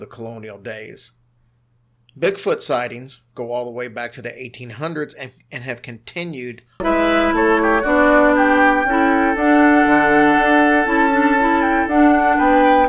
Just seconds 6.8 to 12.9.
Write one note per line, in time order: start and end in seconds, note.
6.80 7.32 G#3
6.80 7.81 E4
6.80 7.34 B4
6.80 7.33 E5
7.32 7.82 A3
7.32 7.61 A4
7.32 7.84 C#5
7.62 7.81 G4
7.81 8.84 B3
7.81 8.85 D4
7.81 8.32 F#4
7.81 8.34 D5
8.35 8.86 G4
8.35 9.36 G5
8.84 9.34 C#4
8.84 9.36 E4
8.84 12.37 A4
9.35 9.85 D4
9.35 10.84 D4
9.35 10.85 F#5
9.86 10.36 D3
10.37 10.85 D4
10.84 11.86 C#4
10.84 11.09 E4
10.84 11.61 A5
11.11 11.36 D4
11.39 11.89 E4
11.61 11.87 G5
11.87 12.37 D4
11.87 12.88 D4
11.87 12.38 F#5
12.37 12.88 B3
12.37 12.87 B4
12.37 12.88 G5